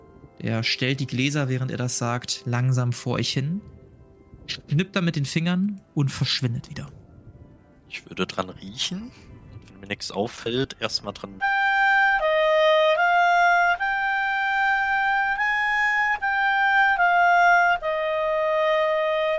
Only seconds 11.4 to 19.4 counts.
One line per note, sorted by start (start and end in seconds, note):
11.40 12.20 G5
12.20 12.96 D#5
12.96 13.76 F5
13.79 15.37 G5
15.37 16.17 G#5
16.20 16.97 G5
16.97 17.77 F5
17.81 19.39 D#5